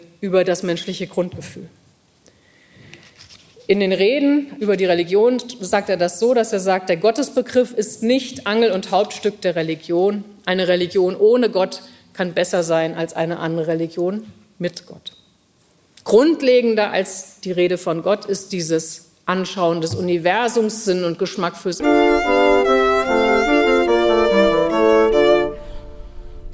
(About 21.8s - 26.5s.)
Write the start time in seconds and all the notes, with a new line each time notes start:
21.80 D4 F4 A4 F5
22.22 B3 D4 G4
22.64 C4 E5
23.05 A3 F4 F5
23.26 G4
23.45 D4 F4 A4
23.65 C4
23.86 A#3 A#4 D5
24.07 A3
24.30 G3 E4
24.49 E3
24.70 A3 A4 C#5
25.10 D3 F4 D5